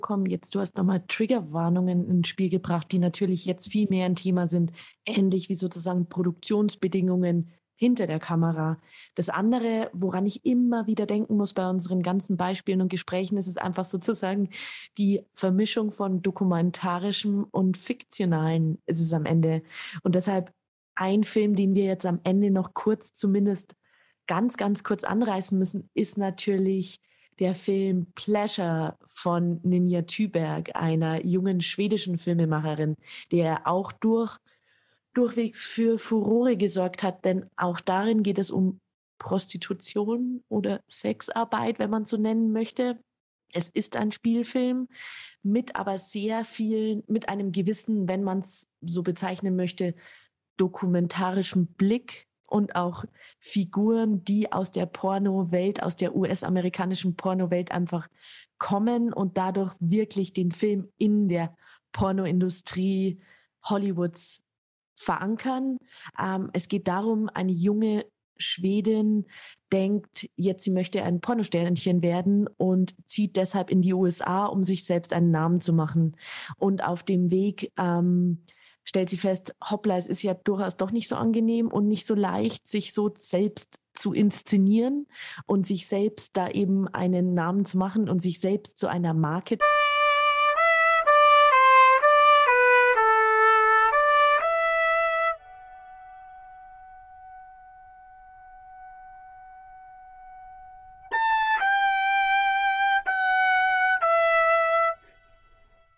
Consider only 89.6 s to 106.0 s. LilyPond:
\new Staff \with { instrumentName = "trumpet" } { \time 4/4 \tempo 4 = 125 d''2 e''4 d''4 | c''4 d''4 b'4 a'4~ | a'4 d''4 e''2 | fis''1~ |
fis''1~ | fis''1 | a''4 g''2. | fis''2 e''2 | }